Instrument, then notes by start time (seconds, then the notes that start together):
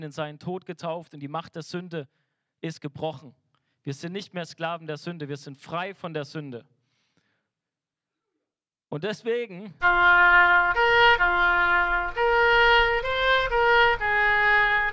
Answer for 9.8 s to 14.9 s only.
oboe
9.81 F4
10.74 A#4
11.18 F4
12.16 A#4
13.03 C5
13.50 A#4
14.00 G#4